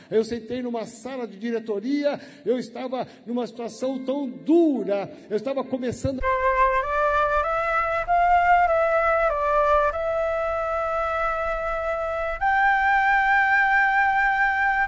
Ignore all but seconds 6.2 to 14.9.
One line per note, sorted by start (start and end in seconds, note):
6.22 6.82 C5
6.82 7.43 D5
7.43 8.05 E5
8.06 8.67 F5
8.67 9.29 E5
9.29 9.91 D5
9.92 12.39 E5
12.39 14.87 G5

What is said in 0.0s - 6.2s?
Eu sentei numa sala de diretoria, eu estava numa situação tão dura, eu estava começando